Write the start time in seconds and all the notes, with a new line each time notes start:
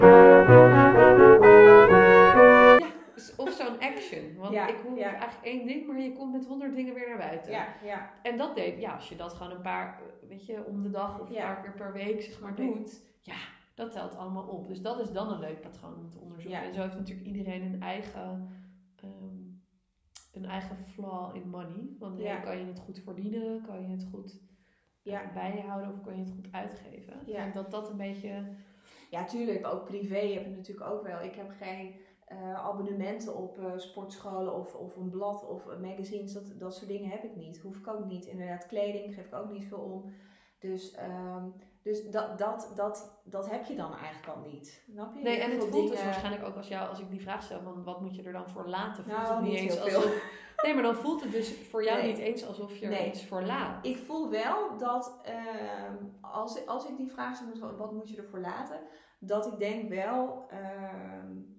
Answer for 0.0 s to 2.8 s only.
0.00 F#3 A#3 C#4 F#4
0.46 B2 B3 D#4
0.69 C#4
0.93 B3 D#4 F#4
1.16 A3 C#4
1.38 G#3 G#4 B4
1.44 D#4
1.65 E4
1.84 F#3 A#4 C#5
1.91 F#4
2.33 B3 B4 D5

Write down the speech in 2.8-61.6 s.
Ja. Of zo'n action. Want Ja, ik hoef ja. eigenlijk één ding, maar je komt met honderd dingen weer naar buiten. ja, ja. En dat deed, ja, als je dat gewoon een paar, weet je, om de dag of een paar keer per week, zeg maar, doet. Ja, dat telt allemaal op. Dus dat is dan een leuk patroon om te onderzoeken. Ja. En zo heeft natuurlijk iedereen een eigen, ehm, een eigen flaw in money. Want Ja. hey, kan je het goed verdienen? Kan je het goed Ja. eh, bij je houden? Of kan je het goed uitgeven? Ja. Ik denk dat dat een beetje... Ja, tuurlijk. Ook privé heb ik natuurlijk ook wel. Ik heb geen eh, abonnementen op eh, sportscholen of, of een blad of magazines. Dat, dat soort dingen heb ik niet. Hoef ik ook niet. Inderdaad, kleding geef ik ook niet veel om. Dus, ehm, dus dat, dat, dat, dat heb je dan eigenlijk al niet. Snap je? Nee, en het voelt dus waarschijnlijk ook als jou, als ik die vraag stel van wat moet je er dan voor laten, voelt Nou, het niet, niet eens alsof... Nee, maar dan voelt het dus voor jou Nee. niet eens alsof je er Nee. iets voor laat. Ik voel wel dat ehm, als, ik- als ik die vraag zou moeten, wat moet je ervoor laten? Dat ik denk wel, ehm,